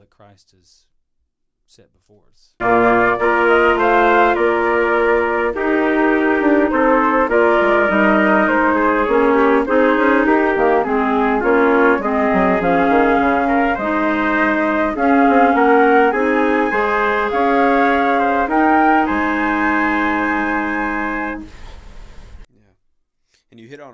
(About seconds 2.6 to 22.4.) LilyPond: <<
  \new Staff \with { instrumentName = "flute" } { \time 4/4 \tempo 4 = 102 d''4. dis''8 f''4 d''4~ | d''4 ais'2 c''4 | d''4 dis''4 c''4 cis''4 | c''4 ais'4 gis'4 cis''4 |
dis''4 f''2 dis''4~ | dis''4 f''4 fis''4 gis''4~ | gis''4 f''2 g''4 | gis''1 | }
  \new Staff \with { instrumentName = "trumpet" } { \time 4/4 f'4 ais'4 c''4 ais'4~ | ais'4 g'2 a'4 | ais'2~ ais'8 gis'4 g'8 | gis'4 g'4 gis'4 f'4 |
gis'2~ gis'8 ais'8 c''4~ | c''4 gis'4 ais'4 gis'4 | c''4 cis''4. c''8 ais'4 | c''1 | }
  \new Staff \with { instrumentName = "clarinet" } { \time 4/4 ais4 f'2.~ | f'4 dis'2. | f'4 dis'2 cis'4 | dis'4. ais8 c'4 cis'4 |
c'4 cis'2 dis'4~ | dis'4 cis'2 dis'4 | gis'2. dis'4~ | dis'1 | }
  \new Staff \with { instrumentName = "bassoon" } { \time 4/4 ais,4 ais4 a4 ais4~ | ais4 dis'4. d'8 c'4 | ais8 gis8 g4 gis4 ais4 | c'8 cis'8 dis'8 dis8 gis4 ais4 |
gis8 fis8 f8 dis8 cis4 gis4~ | gis4 cis'8 c'8 ais4 c'4 | gis4 cis'2 dis'4 | gis1 | }
>>